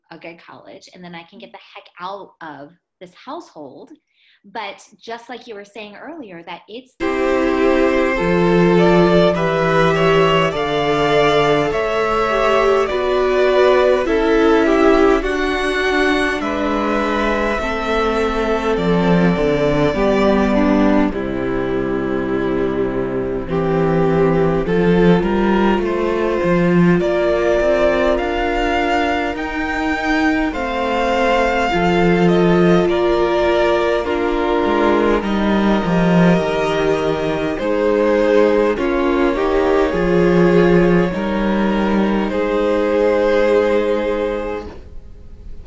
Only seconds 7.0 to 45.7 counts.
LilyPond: <<
  \new Staff \with { instrumentName = "violin" } { \time 4/4 \tempo 4 = 51 c''4. d''8 e''4 f''4 | e''4 d''4 e''4 fis''4 | e''2 d''2 | c''1~ |
c''4 d''4 f''4 g''4 | f''4. dis''8 d''4 ais'4 | dis''2 c''4 cis''4~ | cis''2 c''2 | }
  \new Staff \with { instrumentName = "violin" } { \time 4/4 g'4 a'4 b'8 cis''8 d''4 | cis''4 b'4 a'8 g'8 fis'4 | b'4 a'2 g'8 d'8 | e'2 g'4 a'8 ais'8 |
c''4 ais'2. | c''4 a'4 ais'4 f'4 | ais'2 dis'4 f'8 g'8 | gis'4 ais'4 gis'2 | }
  \new Staff \with { instrumentName = "viola" } { \time 4/4 e'4 f'4 g'4 a'4~ | a'8 g'8 fis'4 e'4 d'4~ | d'4 c'2 b4 | g2 c'4 f'4~ |
f'2. dis'4 | c'4 f'2 d'4 | dis'8 g'4. gis'4 cis'8 dis'8 | f'4 dis'2. | }
  \new Staff \with { instrumentName = "cello" } { \time 4/4 c'4 f4 e4 d4 | a4 b4 cis'4 d'4 | gis4 a4 f8 d8 g4 | c2 e4 f8 g8 |
a8 f8 ais8 c'8 d'4 dis'4 | a4 f4 ais4. gis8 | g8 f8 dis4 gis4 ais4 | f4 g4 gis2 | }
>>